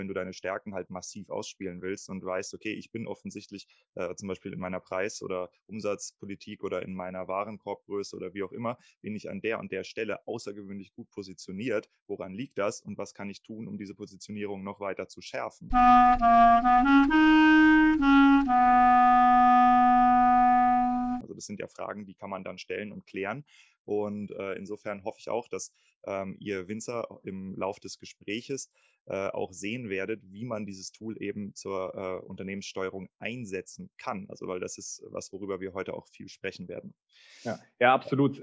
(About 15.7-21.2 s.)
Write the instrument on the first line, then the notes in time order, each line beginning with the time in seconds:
clarinet
15.72 B3
16.19 A#3
16.61 B3
16.83 C#4
17.07 D#4
17.98 C#4
18.45 B3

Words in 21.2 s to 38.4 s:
Also das sind ja Fragen, die kann man dann stellen und klären. Und äh, insofern hoffe ich auch, dass ähm, ihr Winzer im Lauf des Gespräches äh, auch sehen werdet, wie man dieses Tool eben zur äh, Unternehmenssteuerung einsetzen kann. Also weil das ist was, worüber wir heute auch viel sprechen werden. Ja, ja absolut.